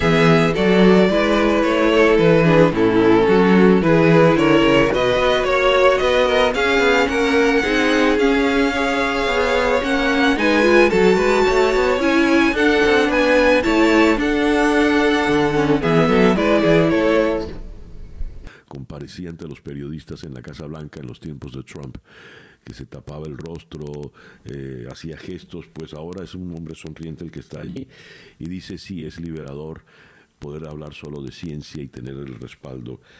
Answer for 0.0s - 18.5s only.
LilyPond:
<<
  \new Staff \with { instrumentName = "violin" } { \time 4/4 \tempo 4 = 110 e''4 d''2 cis''4 | b'4 a'2 b'4 | cis''4 dis''4 cis''4 dis''4 | f''4 fis''2 f''4~ |
f''2 fis''4 gis''4 | a''2 gis''4 fis''4 | gis''4 a''4 fis''2~ | fis''4 e''4 d''4 cis''4 | }
  \new Staff \with { instrumentName = "violin" } { \time 4/4 gis'4 a'4 b'4. a'8~ | a'8 gis'8 e'4 fis'4 gis'4 | ais'4 b'4 cis''4 b'8 ais'8 | gis'4 ais'4 gis'2 |
cis''2. b'4 | a'8 b'8 cis''2 a'4 | b'4 cis''4 a'2~ | a'4 gis'8 a'8 b'8 gis'8 a'4 | }
  \new Staff \with { instrumentName = "viola" } { \time 4/4 b4 fis'4 e'2~ | e'8 d'8 cis'2 e'4~ | e'4 fis'2. | cis'2 dis'4 cis'4 |
gis'2 cis'4 dis'8 f'8 | fis'2 e'4 d'4~ | d'4 e'4 d'2~ | d'8 cis'8 b4 e'2 | }
  \new Staff \with { instrumentName = "cello" } { \time 4/4 e4 fis4 gis4 a4 | e4 a,4 fis4 e4 | d8 cis8 b,8 b8 ais4 b4 | cis'8 b8 ais4 c'4 cis'4~ |
cis'4 b4 ais4 gis4 | fis8 gis8 a8 b8 cis'4 d'8 c'8 | b4 a4 d'2 | d4 e8 fis8 gis8 e8 a4 | }
>>